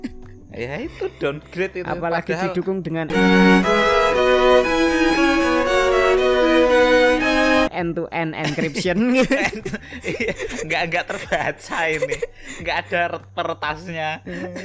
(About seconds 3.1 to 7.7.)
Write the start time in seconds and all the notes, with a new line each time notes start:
3.10 F#3 C#4 A#4 F#5
3.62 G#3 G#4 B4 E5
3.86 A#3
4.14 B3 F#4 D#5
4.63 E4 G#5
4.89 D#4
5.15 C#4 C#5
5.43 B3
5.65 A#3 F#4 F#5
5.91 E5
6.17 B3 B4 D#5
6.41 E4
6.69 D#4 F#5
7.19 C4 D#5 G#5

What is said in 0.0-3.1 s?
ya itu downgrade itu. Apalagi Padahal- didukung dengan